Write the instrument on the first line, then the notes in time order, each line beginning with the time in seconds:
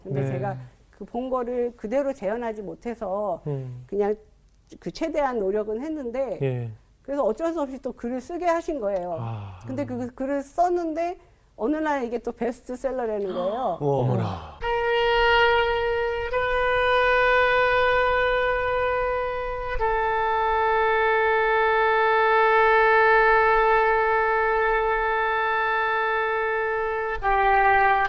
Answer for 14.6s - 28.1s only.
oboe
14.62 A#4
16.31 B4
19.79 A4
27.22 G4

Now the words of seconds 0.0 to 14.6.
근데 네. 제가 그 본 거를 그대로 재현하지 못해서 음. 그냥 그 최대한 노력은 했는데 예. 그래서 어쩔 수 없이 또 글을 쓰게 하신 거예요. 아. 근데 그 글을 썼는데 어느 날 이게 또 베스트셀러라는 거예요. 어머나.